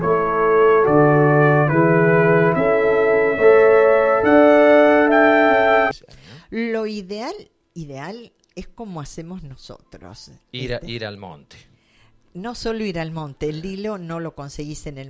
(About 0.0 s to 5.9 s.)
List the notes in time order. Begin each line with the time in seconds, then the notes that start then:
0.00 A3 E4 A4 C#5
0.83 D3 F#4 D5
1.67 E3 E4 G#4 B4
2.55 C#4 A4 E5
3.37 A3 A4 C#5
4.22 D4 D5 F#5
5.06 E5 G5
5.48 C#4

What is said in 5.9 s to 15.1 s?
ser. Lo ideal, ideal es como hacemos nosotros. Ir, este, ir al monte no solo ir al monte, el lilo no lo conseguís en el